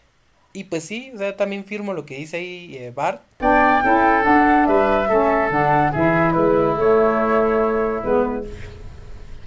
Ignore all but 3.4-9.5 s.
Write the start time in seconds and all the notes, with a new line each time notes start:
3.40 B3 D4 D5 G5
3.83 C#4 E4 A4
4.21 D4 F#5
4.66 G3 B4 E5
5.08 A3 C#4 A4
5.50 D3 D4 F#5
5.91 E3 E4 G#4 E5
6.31 G#3 E4 B4
6.76 A3 C#5
8.03 G#3 B3 B4